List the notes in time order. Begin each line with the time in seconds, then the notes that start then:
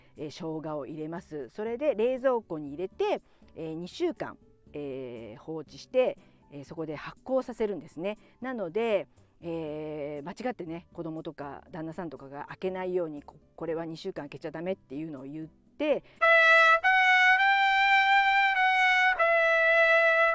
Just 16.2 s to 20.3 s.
16.21 E5
16.83 F#5
17.38 G5
18.55 F#5
19.18 E5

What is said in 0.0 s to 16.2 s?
えー、生姜を入れます。それで冷蔵庫に入れて、えー、2週間、えー、放置して、えー、そこで発酵させるんですね。なので えー、間違ってね子供とか旦那さんとかが開けないようにここれは2週間開けちゃダメっていうのを言って、